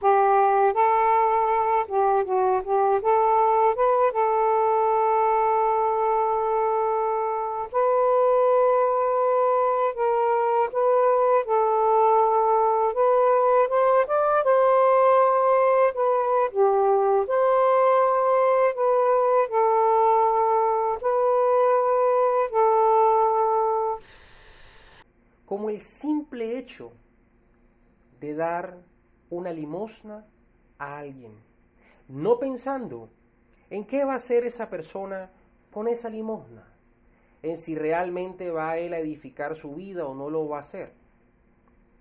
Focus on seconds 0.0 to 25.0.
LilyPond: \new Staff \with { instrumentName = "saxophone" } { \time 4/4 \tempo 4 = 80 g'4 a'4. g'8 fis'8 g'8 | a'4 b'8 a'2~ a'8~ | a'2~ a'16 b'4.~ b'16~ | b'4~ b'16 ais'4 b'4 a'8.~ |
a'4~ a'16 b'4 c''8 d''8 c''8.~ | c''4~ c''16 b'8. g'4 c''4~ | c''4 b'4 a'2 | b'2 a'2 | }